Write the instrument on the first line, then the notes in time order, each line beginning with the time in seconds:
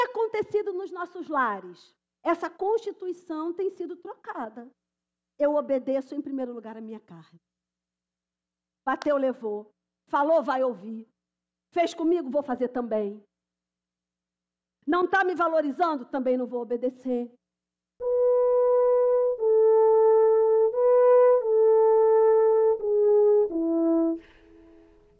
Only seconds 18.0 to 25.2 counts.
horn
18.00 B4
19.38 A4
20.72 B4
21.41 A4
22.79 G#4
23.50 E4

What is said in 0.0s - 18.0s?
acontecido nos nossos lares? Essa constituição tem sido trocada. Eu obedeço em primeiro lugar a minha carne. Bateu, levou. Falou, vai ouvir. Fez comigo, vou fazer também. Não está me valorizando, também não vou obedecer.